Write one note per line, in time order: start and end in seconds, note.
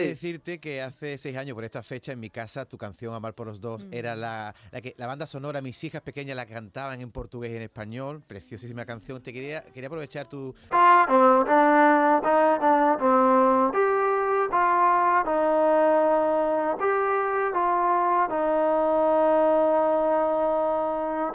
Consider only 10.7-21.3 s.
10.71 11.08 F4
11.08 11.46 C4
11.46 12.22 D4
12.24 12.60 D#4
12.60 12.98 D4
12.99 13.73 C4
13.73 14.49 G4
14.51 15.25 F4
15.25 16.77 D#4
16.80 17.54 G4
17.54 18.29 F4
18.29 21.33 D#4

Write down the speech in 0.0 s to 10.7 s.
de decirte que hace seis años por esta fecha en mi casa tu canción Amar por los dos era la, la que la banda sonora, mis hijas pequeñas la cantaban en portugués y en español, preciosísima canción. Te quería, quería aprovechar tu